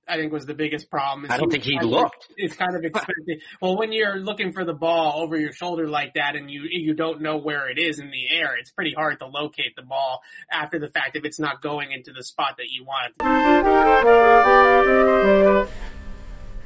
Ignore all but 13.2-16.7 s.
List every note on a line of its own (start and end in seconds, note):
13.20 13.42 C4
13.20 13.41 D#4
13.20 13.64 C5
13.20 13.61 A5
13.42 13.62 D4
13.42 13.62 F4
13.61 14.00 D#4
13.61 13.82 G4
13.61 13.84 A#4
13.61 14.01 G5
13.82 14.02 A4
13.82 14.05 C5
14.00 14.41 A#3
14.00 14.21 A#4
14.00 15.06 D5
14.00 14.43 F5
14.21 14.41 G#4
14.42 14.83 B3
14.42 15.66 G4
14.42 14.63 G5
14.63 14.83 F5
14.85 15.21 C4
14.85 15.25 D#5
15.06 15.45 C5
15.21 15.61 G3
15.21 15.66 D5
15.45 15.65 B4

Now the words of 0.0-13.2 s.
I think was the biggest problem. I don't think he looked. It's kind of expecting. well, when you're looking for the ball over your shoulder like that, and you you don't know where it is in the air, it's pretty hard to locate the ball after the fact if it's not going into the spot that you want it to